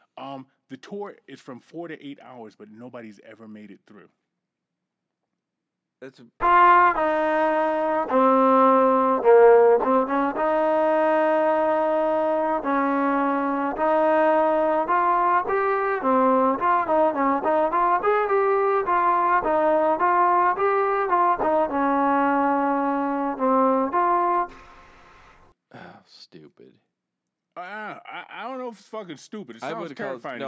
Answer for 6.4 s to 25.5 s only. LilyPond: \new Staff \with { instrumentName = "trombone" } { \time 4/4 \tempo 4 = 106 f'4 dis'2 c'4~ | c'4 ais4 c'8 cis'8 dis'4~ | dis'2. cis'4~ | cis'4 dis'2 f'4 |
g'4 c'4 f'8 dis'8 cis'8 dis'8 | f'8 gis'8 g'4 f'4 dis'4 | f'4 g'4 f'8 dis'8 cis'4~ | cis'2 c'4 f'4 | }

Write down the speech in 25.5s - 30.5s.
oh, stupid. Uh, I, I don't know if it's fucking stupid. It I sounds would call it, terrifying no.